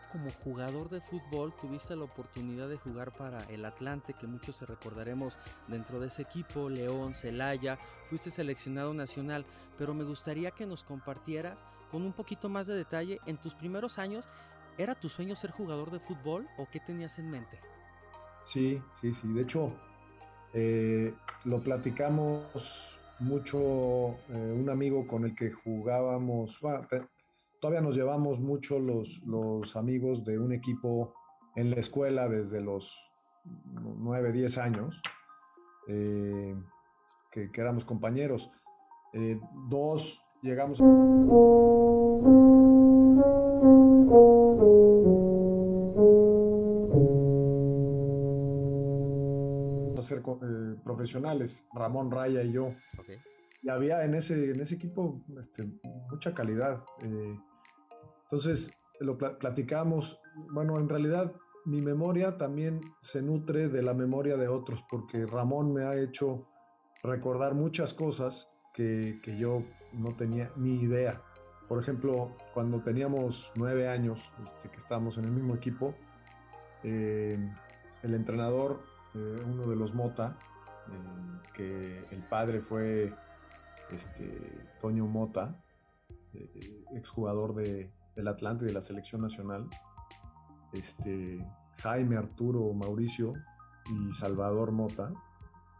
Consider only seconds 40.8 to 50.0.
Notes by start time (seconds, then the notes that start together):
40.80 C4
41.29 A#3
42.24 C4
43.16 C#4
43.60 C4
44.10 A#3
44.58 G#3
45.03 F#3
45.96 G#3
46.93 C#3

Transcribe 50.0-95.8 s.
a ser eh, profesionales, Ramón Raya y yo. Okay. Y había en ese, en ese equipo este, mucha calidad. Eh, entonces, lo pl platicamos. Bueno, en realidad mi memoria también se nutre de la memoria de otros, porque Ramón me ha hecho recordar muchas cosas que, que yo no tenía ni idea. Por ejemplo, cuando teníamos nueve años, este, que estábamos en el mismo equipo, eh, el entrenador eh, uno de los Mota, que el padre fue este, Toño Mota, eh, exjugador de, del Atlante de la selección nacional, este, Jaime, Arturo, Mauricio y Salvador Mota,